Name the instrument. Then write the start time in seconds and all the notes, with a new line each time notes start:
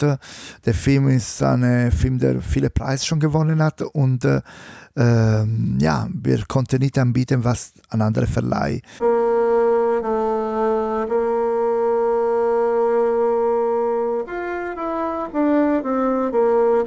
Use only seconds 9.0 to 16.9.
bassoon
9.00 A#3
10.01 A3
11.08 A#3
14.26 F4
14.76 E4
15.33 D4
15.82 C4
16.32 A#3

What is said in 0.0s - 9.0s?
Der Film ist ein Film, der viele Preise schon gewonnen hat und äh, ähm, ja, wir konnten nicht anbieten, was ein anderer Verleih